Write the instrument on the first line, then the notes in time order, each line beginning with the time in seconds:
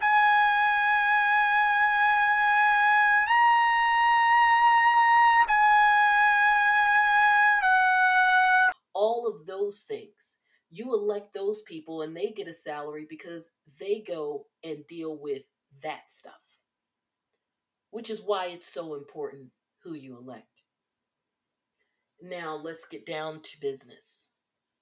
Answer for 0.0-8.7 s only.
trumpet
0.00 G#5
3.27 A#5
5.47 G#5
7.62 F#5